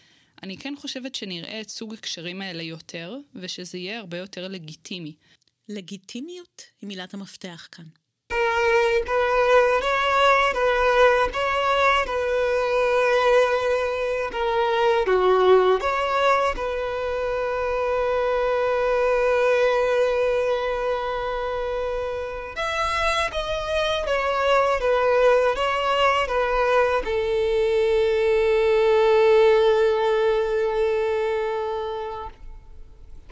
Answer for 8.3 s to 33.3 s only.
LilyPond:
\new Staff \with { instrumentName = "violin" } { \time 4/4 \tempo 4 = 80 ais'4 b'4 cis''4 b'4 | cis''4 b'2. | ais'4 fis'4 cis''4 b'4~ | b'1~ |
b'2. e''4 | dis''4 cis''4 b'4 cis''4 | b'4 a'2.~ | a'1 | }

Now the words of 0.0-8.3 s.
אני כן חושבת שנראה את סוג הקשרים האלה יותר, ושזה יהיה הרבה יותר לגיטימי. לגיטימיות היא מילת המפתח כאן.